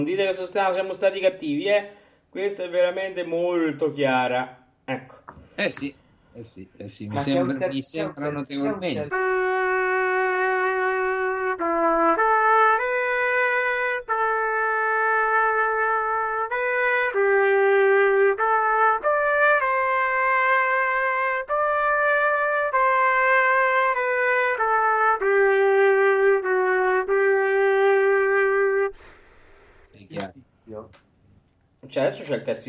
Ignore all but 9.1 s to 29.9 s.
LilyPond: \new Staff \with { instrumentName = "trumpet" } { \time 4/4 \tempo 4 = 97 fis'1 | e'4 a'4 b'2 | a'1 | b'4 g'2 a'4 |
d''4 c''2. | d''2 c''2 | b'4 a'4 g'2 | fis'4 g'2. | }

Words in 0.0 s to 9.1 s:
dite che siamo stati cattivi, eh? Questa è veramente molto chiara. Ecco. Eh sì, eh sì, eh sì. Mi, sembra, mi sembra notevolmente